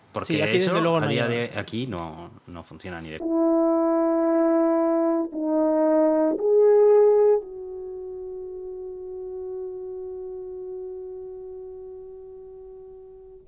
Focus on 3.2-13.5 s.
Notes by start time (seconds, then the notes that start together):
3.20 E4
5.32 D#4
6.38 G#4
7.41 F#4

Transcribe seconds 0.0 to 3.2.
Porque aquí eso desde luego no a día de aquí no, no funciona ni de